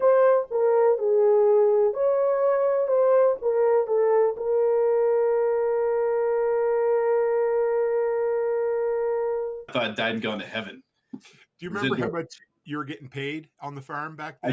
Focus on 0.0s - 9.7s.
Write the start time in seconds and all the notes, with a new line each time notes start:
0.00 C5
0.51 A#4
0.98 G#4
1.93 C#5
2.87 C5
3.41 A#4
3.87 A4
4.36 A#4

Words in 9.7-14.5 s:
I thought I'd died and gone to heaven. Do you remember how much you were getting paid on the farm back then?